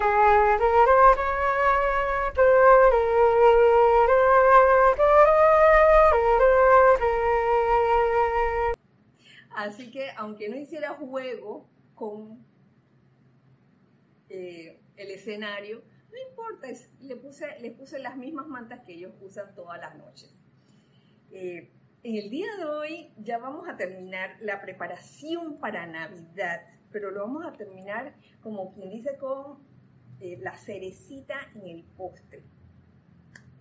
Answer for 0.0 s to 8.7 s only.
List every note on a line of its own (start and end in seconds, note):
0.00 0.57 G#4
0.59 0.86 A#4
0.86 1.15 C5
1.16 2.32 C#5
2.36 2.90 C5
2.90 4.07 A#4
4.07 4.94 C5
4.98 5.25 D5
5.25 6.11 D#5
6.11 6.39 A#4
6.39 6.97 C5
6.99 8.74 A#4